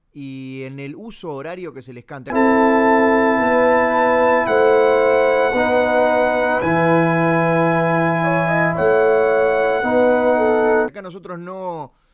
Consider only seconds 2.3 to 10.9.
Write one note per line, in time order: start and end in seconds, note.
2.30 3.39 C4
2.30 5.51 E4
2.30 3.39 A4
2.30 4.46 A5
3.39 4.46 B3
3.39 4.46 B4
4.46 5.53 A3
4.46 5.52 C5
4.46 6.60 F#5
5.52 6.60 B3
5.52 6.61 D#4
5.52 8.20 B4
6.61 8.76 E3
6.61 9.83 E4
6.61 8.75 G#5
8.23 8.47 C#5
8.47 8.74 D#5
8.75 9.83 A3
8.75 9.82 C#5
8.75 10.88 F#5
9.83 10.88 B3
9.83 10.88 D#4
9.83 10.36 B4
10.36 10.88 A4